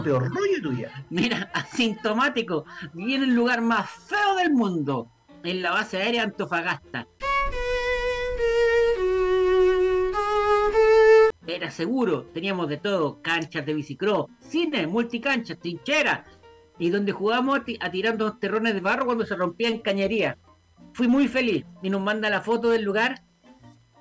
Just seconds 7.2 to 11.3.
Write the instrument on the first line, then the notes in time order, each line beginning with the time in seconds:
viola
7.22 C#5
7.51 B4
8.38 A#4
8.96 F#4
10.13 G#4
10.73 A4